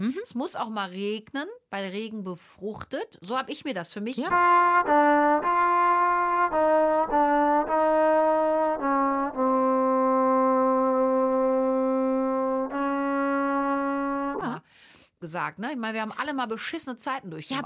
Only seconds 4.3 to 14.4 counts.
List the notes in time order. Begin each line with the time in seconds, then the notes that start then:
4.30 F4
4.86 D4
5.42 F4
6.51 D#4
7.10 D4
7.67 D#4
8.79 C#4
9.33 C4
12.70 C#4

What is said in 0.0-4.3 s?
Mhm. Es muss auch mal regnen, weil Regen befruchtet. So habe ich mir das für mich Ja.